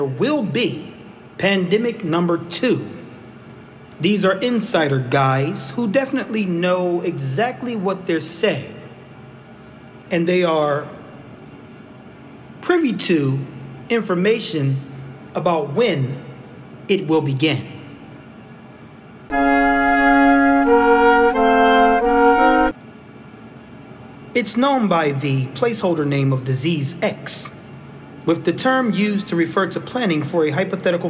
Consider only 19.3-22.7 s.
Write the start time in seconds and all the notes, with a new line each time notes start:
19.30 C#3 C#4 G#4 F5
19.96 C#4
20.64 A#3 A#4 F#5
21.31 A3 C4 C5 F5
21.99 A#3 C#4 A#4 F#5
22.36 C4 D#4